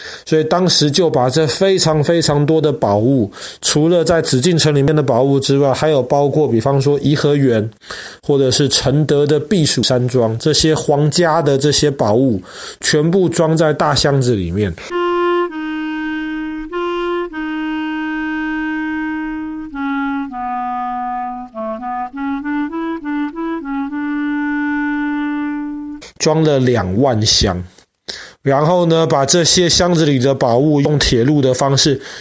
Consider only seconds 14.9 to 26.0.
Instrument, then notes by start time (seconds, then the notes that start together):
clarinet
14.90 F4
15.48 D#4
16.69 F4
17.30 D#4
19.70 C#4
20.28 B3
21.52 A3
21.78 B3
22.12 C#4
22.41 D4
22.68 E4
23.00 D4
23.32 E4
23.61 C#4
23.88 D4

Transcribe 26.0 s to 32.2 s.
装了两万箱。然后呢，把这些箱子里的宝物用铁路的方式